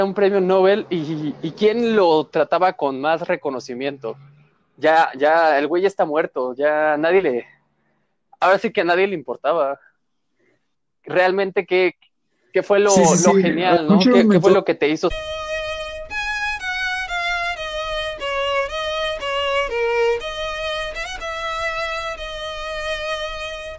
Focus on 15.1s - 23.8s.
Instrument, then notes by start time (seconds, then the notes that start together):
violin
15.10 D#5
16.10 G#5
16.59 F#5
17.08 F5
17.56 D#5
18.19 C#5
18.69 D#5
19.20 C#5
19.69 A#4
20.20 D#5
20.94 E5
21.05 F#5
21.20 E5
22.16 D#5